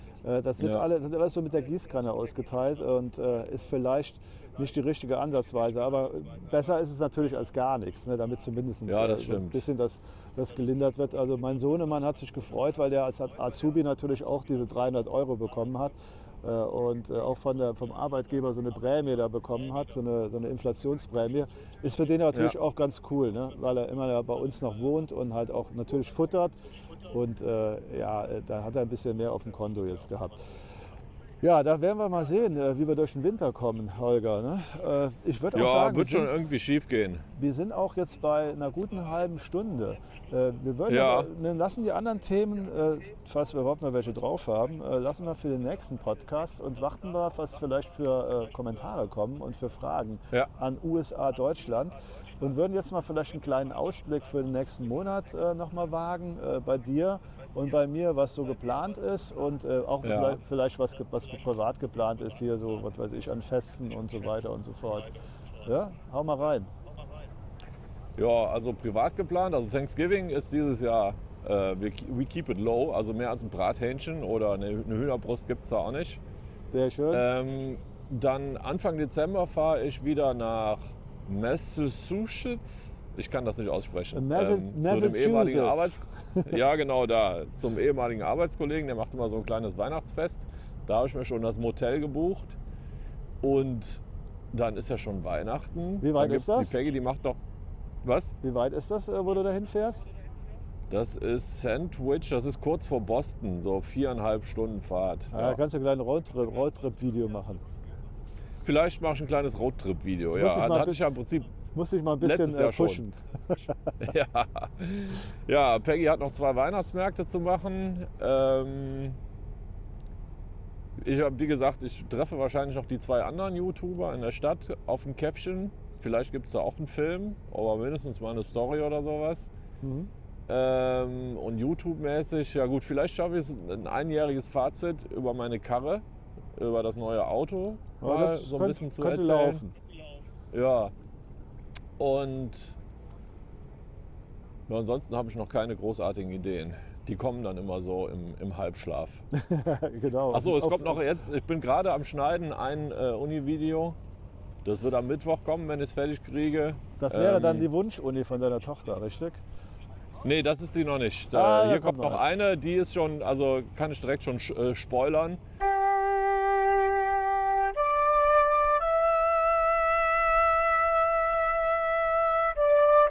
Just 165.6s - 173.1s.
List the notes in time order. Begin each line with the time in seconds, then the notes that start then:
165.60 G4
167.75 D5
168.79 E5
172.55 D5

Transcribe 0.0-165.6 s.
Äh, das wird Ja. alle, das wird alles so mit der Gießkanne ausgeteilt und äh, ist vielleicht nicht die richtige Ansatzweise. Aber besser ist es natürlich als gar nichts, ne, damit zumindest Ja, das äh, ein bisschen das, das gelindert wird. Also mein Sohnemann hat sich gefreut, weil der als Azubi natürlich auch diese 300 Euro bekommen hat und äh, auch von der, vom Arbeitgeber so eine Prämie da bekommen hat, so eine, so eine Inflationsprämie. Ist für den natürlich Ja. auch ganz cool, ne? weil er immer bei uns noch wohnt und halt auch natürlich futtert. Und äh, ja, äh, da hat er ein bisschen mehr auf dem Konto jetzt gehabt. Ja, da werden wir mal sehen, äh, wie wir durch den Winter kommen, Holger. Ne? Äh, Ich würde auch Ja, sagen, wir wird schon sind, irgendwie schief gehen. wir sind auch jetzt bei einer guten halben Stunde. Äh, Wir würden Ja. also, wir lassen die anderen Themen, falls wir überhaupt noch welche drauf haben, lassen wir für den nächsten Podcast und warten wir, was vielleicht für Kommentare kommen und für Fragen Ja. an USA Deutschland. Und würden jetzt mal vielleicht einen kleinen Ausblick für den nächsten Monat äh, nochmal wagen, äh, bei dir und bei mir, was so geplant ist und äh, auch Ja. vielleicht, vielleicht was, was privat geplant ist, hier so, was weiß ich, an Festen und so weiter und so fort. Ja, hau mal rein. Ja, also privat geplant. Also Thanksgiving ist dieses Jahr, äh, we keep it low. Also mehr als ein Brathähnchen oder eine, eine Hühnerbrust gibt es da auch nicht. Sehr schön. Ähm, dann Anfang Dezember fahre ich wieder nach Massachusetts. Ich kann das nicht aussprechen. Massa- zu dem ehemaligen Arbeits ja, genau da. Zum ehemaligen Arbeitskollegen, der macht immer so ein kleines Weihnachtsfest. Da habe ich mir schon das Motel gebucht. Und dann ist ja schon Weihnachten. Wie weit ist das? Die Peggy, die macht doch. Was? Wie weit ist das, äh, wo du dahin fährst? Das ist Sandwich, das ist kurz vor Boston, so viereinhalb Stunden Fahrt. Ja. Ja. Da kannst du ein kleines Roadtrip- Roadtrip-Video machen. Vielleicht mache ich ein kleines Roadtrip-Video. Ja, ich mal da hatte ich ja im Prinzip. Musst dich mal ein bisschen äh, pushen. Ja. ja, Peggy hat noch zwei Weihnachtsmärkte zu machen. Ähm, ich habe, wie gesagt, ich treffe wahrscheinlich noch die zwei anderen YouTuber in der Stadt auf dem Käffchen. Vielleicht gibt es da auch einen Film, aber mindestens mal eine Story oder sowas. Mhm. Ähm, und YouTube-mäßig, ja gut, vielleicht schaffe ich es, ein einjähriges Fazit über meine Karre, über das neue Auto, Ja, mal das so ein könnt- bisschen zu könnte erzählen. laufen. Ja. Und ja, ansonsten habe ich noch keine großartigen Ideen. Die kommen dann immer so im, im Halbschlaf. genau. Achso, es Auf- kommt noch jetzt, ich bin gerade am Schneiden ein äh, Uni-Video. Das wird am Mittwoch kommen, wenn ich es fertig kriege. Das wäre Ähm, dann die Wunschuni von deiner Tochter, richtig? Nee, das ist die noch nicht. Ah, Da, da hier kommt noch noch eine, die ist schon, also kann ich direkt schon äh, spoilern.